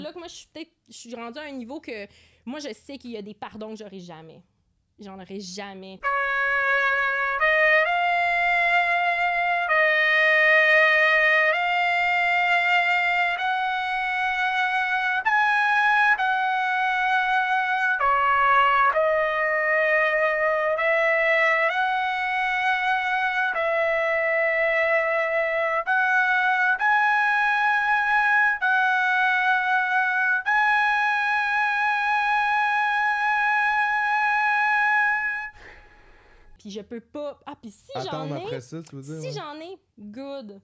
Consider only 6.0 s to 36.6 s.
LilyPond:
\new Staff \with { instrumentName = "trumpet" } { \time 4/4 \tempo 4 = 65 cis''4. dis''8 f''2 | dis''2 f''2 | fis''2 gis''4 fis''4~ | fis''4 cis''4 dis''2 |
e''4 fis''2 e''4~ | e''4. fis''4 gis''4.~ | gis''8 fis''2 gis''4.~ | gis''1 | }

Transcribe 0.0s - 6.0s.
là que moi, je suis peut-être... Je suis rendu à un niveau que... Moi, je sais qu'il y a des pardons que j'aurai jamais. J'en aurai jamais.